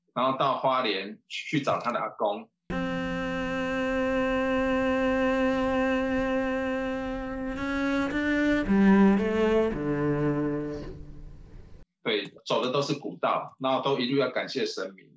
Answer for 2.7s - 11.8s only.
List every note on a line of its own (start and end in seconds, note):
2.70 7.56 C4
7.56 8.11 C#4
8.11 8.65 D4
8.67 9.17 G3
9.17 9.71 A3
9.73 10.81 D3